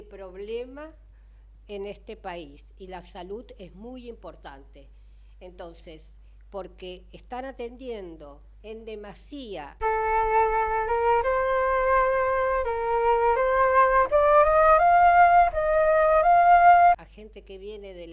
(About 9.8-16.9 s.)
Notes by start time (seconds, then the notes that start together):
9.81 A4
10.87 A#4
11.23 C5
12.64 A#4
13.36 C5
14.11 D5
14.44 D#5
14.78 F5
15.52 D#5
16.23 F5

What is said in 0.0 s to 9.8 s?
problemas en este país y la salud es muy importante. Entonces, porque están atendiendo en demasía